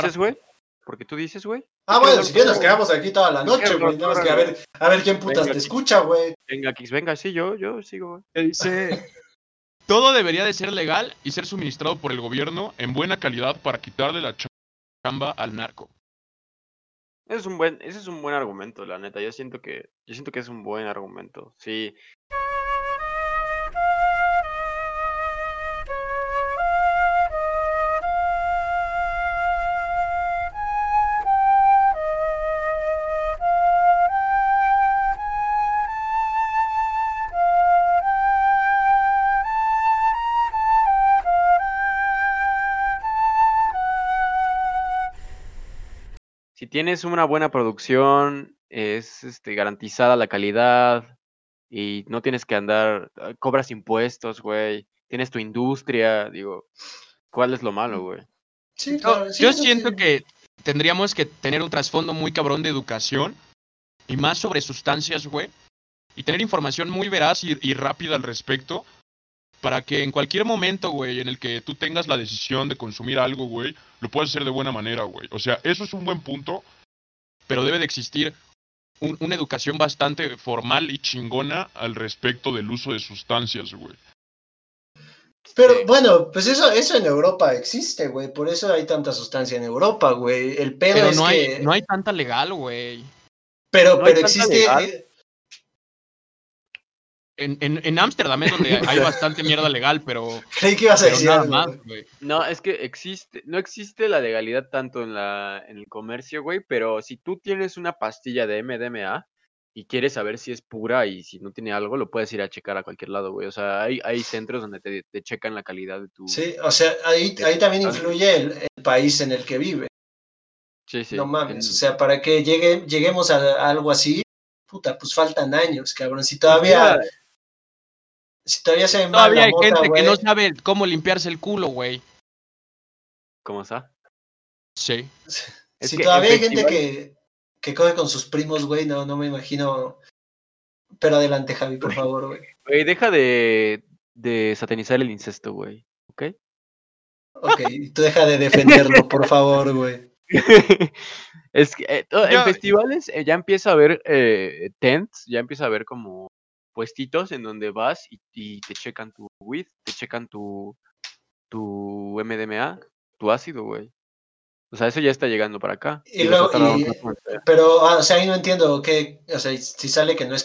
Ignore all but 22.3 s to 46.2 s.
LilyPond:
\new Staff \with { instrumentName = "flute" } { \time 4/4 \tempo 4 = 84 cis''4 dis''4 f''4 dis''4~ | dis''4 cis''4 f''4 dis''4 | f''2.~ f''8 gis''8~ | gis''8 g''4 dis''2 f''8~ |
f''8 g''4. gis''4 a''4~ | a''4 f''4 g''2 | a''4 ais''8 a''8 g''8 f''8 g''4~ | g''4 a''4 fis''2 | }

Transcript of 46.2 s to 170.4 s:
si tienes una buena producción, es este, garantizada la calidad y no tienes que andar, ah, cobras impuestos, güey. Tienes tu industria, digo, ¿cuál es lo malo, güey? Sí, Yo, sí, siento sí. que tendríamos que tener un trasfondo muy cabrón de educación y más sobre sustancias, güey. Y tener información muy veraz y, y rápida al respecto para que en cualquier momento, güey, en el que tú tengas la decisión de consumir algo, güey, lo puedas hacer de buena manera, güey. O sea, eso es un buen punto, pero debe de existir un- una educación bastante formal y chingona al respecto del uso de sustancias, güey. Pero Sí. bueno, pues eso, eso en Europa existe, güey. Por eso hay tanta sustancia en Europa, güey. El pedo Pero es no que. hay, no hay tanta legal, güey. Pero no pero existe. legal. eh, En en- en Ámsterdam es donde hay bastante mierda legal, pero, creí que ibas a decir nada algo, más, güey. No, es que existe, no existe la legalidad tanto en la, en el comercio, güey, pero si tú tienes una pastilla de MDMA y quieres saber si es pura y si no tiene algo, lo puedes ir a checar a cualquier lado, güey. O sea, hay, hay centros donde te, te checan la calidad de tu. Sí, o sea, ahí, ahí también influye el, el país en el que vive. Sí, sí, no mames. O sea, para que llegue, lleguemos a, a algo así, puta, pues faltan años, cabrón. Si todavía. Si todavía se Todavía la hay mota, gente que no sabe cómo limpiarse el culo, güey. ¿Cómo está? Sí. Es Si que todavía hay gente que, que coge con sus primos, güey, no, no me imagino. Pero adelante, Javi, por favor, güey. Güey, deja de, de satanizar el incesto, güey. ¿Ok? Ok, tú deja de defenderlo, por favor, güey. es que eh, en festivales eh, ya empieza a haber eh, tents, ya empieza a haber como puestitos en donde vas y, y te checan tu weed, te checan tu, tu MDMA, tu ácido, güey. O sea, eso ya está llegando para acá. Y luego- y-. Pero, ah, o sea, ahí no entiendo qué, o sea, si sale que no es